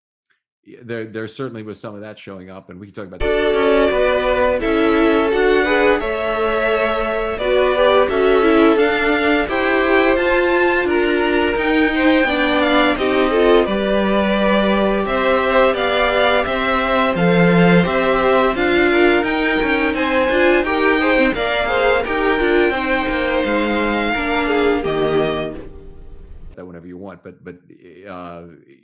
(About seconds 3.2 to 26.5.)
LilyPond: <<
  \new Staff \with { instrumentName = "violin" } { \time 4/4 \tempo 4 = 86 d''2 e''4 fis''4 | e''2 d''4 e''4 | f''4 g''4 a''4 ais''4 | g''4. f''8 dis''4 d''4~ |
d''4 e''4 f''4 e''4 | f''4 e''4 f''4 g''4 | gis''4 g''4 f''4 g''4~ | g''4 f''2 dis''4 | }
  \new Staff \with { instrumentName = "violin" } { \time 4/4 a'4 b'4 a'4. b'8 | cis''2 b'4 a'4~ | a'4 c''2 ais'4~ | ais'8 c''8 d''4 g'8 a'8 b'4~ |
b'4 c''4 d''4 c''4~ | c''2~ c''8 ais'4. | c''4 ais'8 c''8 d''8 c''8 ais'4 | c''2 ais'8 gis'8 g'4 | }
  \new Staff \with { instrumentName = "viola" } { \time 4/4 fis'2 e'4 fis'8 gis'8 | a'2 fis'8 g'8 fis'8 e'8 | d'4 g'4 f'2 | dis'4 d'4 dis'8 f'8 g'4~ |
g'1 | a'4 g'4 f'4 dis'4~ | dis'8 f'8 g'8 gis'16 c'16 ais'8 gis'8 g'8 f'8 | dis'2 d'4 ais4 | }
  \new Staff \with { instrumentName = "cello" } { \time 4/4 d'8 cis'8 b4 cis'4 d'4 | a2 b4 cis'4 | d'4 e'4 f'4 d'4 | dis'4 b4 c'4 g4~ |
g4 c'4 b4 c'4 | f4 c'4 d'4 dis'8 cis'8 | c'8 d'8 dis'4 ais4 dis'8 d'8 | c'8 ais8 gis4 ais4 dis4 | }
>>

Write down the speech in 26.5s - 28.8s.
that whenever you want. But, but uh,